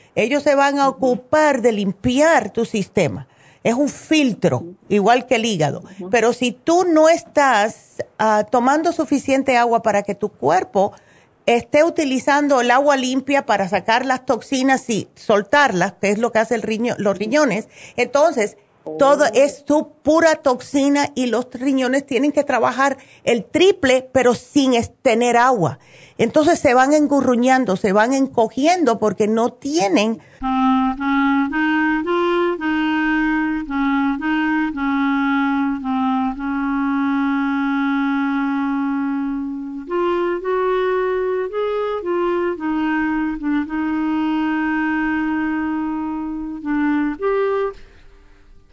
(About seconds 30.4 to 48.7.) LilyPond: \new Staff \with { instrumentName = "clarinet" } { \time 4/4 \tempo 4 = 111 c'4 cis'4 dis'4 f'4 | dis'2 cis'4 dis'4 | cis'2 c'4 cis'4~ | cis'1~ |
cis'4. f'4 fis'4.~ | fis'8 gis'4 f'4 dis'4. | d'8 dis'2.~ dis'8~ | dis'2 d'4 g'4 | }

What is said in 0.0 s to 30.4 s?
Ellos se van a ocupar de limpiar tu sistema. Es un filtro, igual que el hígado. Pero si tú no estás ah, tomando suficiente agua para que tu cuerpo esté utilizando el agua limpia para sacar las toxinas y soltarlas, que es lo que hace el riño- los riñones, entonces todo es su pura toxina y los riñones tienen que trabajar el triple, pero sin tener agua. Entonces se van engurruñando, se van encogiendo porque no tienen